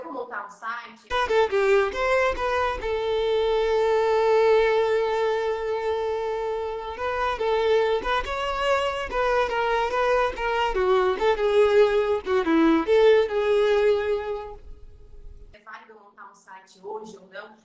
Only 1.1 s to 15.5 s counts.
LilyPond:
\new Staff \with { instrumentName = "violin" } { \time 4/4 \tempo 4 = 143 b'8 a'8 g'4 c''4 b'4 | a'1~ | a'1~ | a'2 b'4 a'4~ |
a'8 b'8 cis''2 b'4 | ais'4 b'4 ais'4 fis'4 | a'8 gis'2 fis'8 e'4 | a'4 gis'2. | }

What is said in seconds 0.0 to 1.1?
Eu vou montar um site?